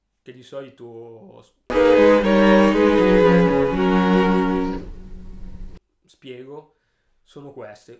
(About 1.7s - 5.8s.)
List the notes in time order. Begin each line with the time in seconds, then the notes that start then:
1.70 A#3 D#4 G#4 B4
1.96 G#3
2.22 G3 D#4 A#4 C#5
2.72 G#3 G#4 B4
2.99 F#3
3.22 F3 C#4
3.49 C#3
3.71 F#3 F#4 A#4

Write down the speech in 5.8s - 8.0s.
spiego sono queste.